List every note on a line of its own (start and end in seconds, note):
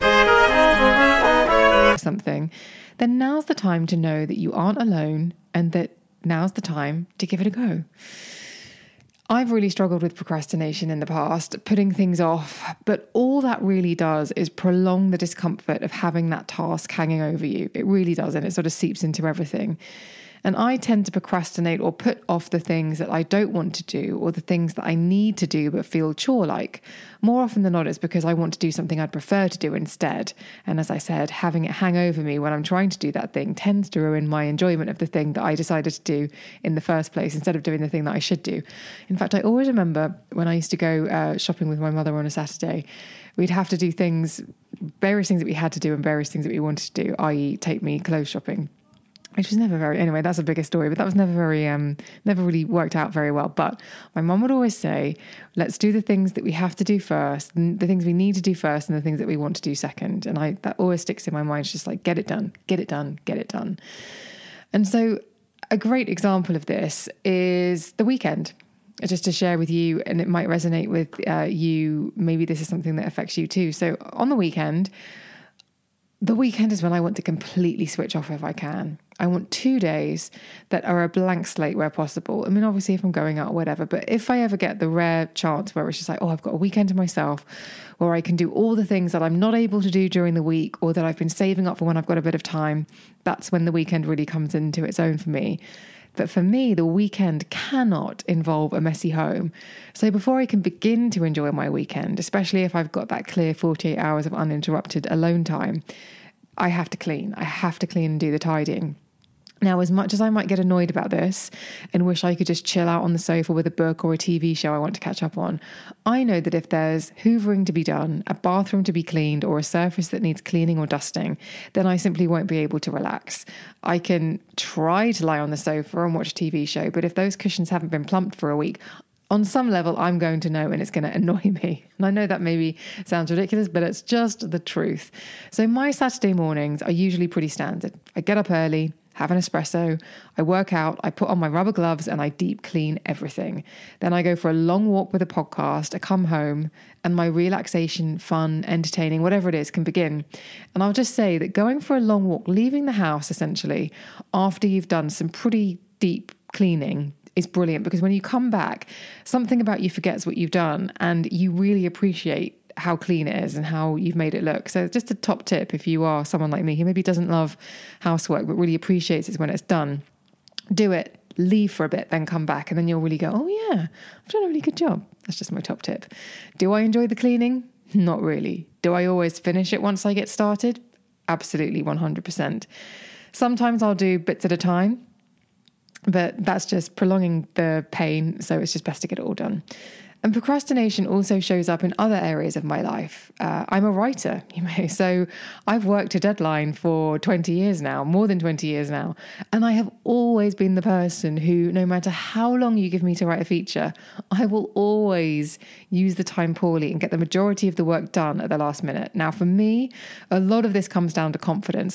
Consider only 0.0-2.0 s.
0.01 0.26 G#3
0.01 0.51 G#4
0.01 0.25 C5
0.01 0.99 D#5
0.26 0.46 A#3
0.26 0.48 A#4
0.46 0.71 C4
0.46 1.47 G#4
0.53 0.77 D#4
0.72 0.97 G#3
0.72 0.94 C4
0.94 1.19 C#4
0.94 1.21 C#4
0.94 1.23 E5
1.21 1.45 B3
1.21 1.46 D#4
1.21 1.48 D#5
1.46 1.73 A3
1.46 1.95 E4
1.46 1.96 C#5
1.46 1.70 C#5
1.70 1.96 G#3
1.70 1.95 B4